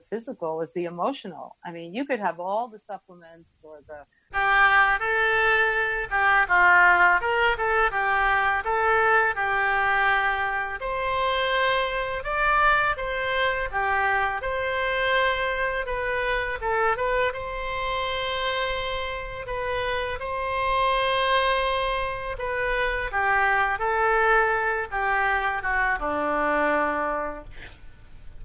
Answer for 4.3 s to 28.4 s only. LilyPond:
\new Staff \with { instrumentName = "oboe" } { \time 4/4 \tempo 4 = 83 g'4 a'4. g'8 f'4 | ais'8 a'8 g'4 a'4 g'4~ | g'4 c''2 d''4 | c''4 g'4 c''2 |
b'4 a'8 b'8 c''2~ | c''4 b'4 c''2~ | c''4 b'4 g'4 a'4~ | a'8 g'4 fis'8 d'2 | }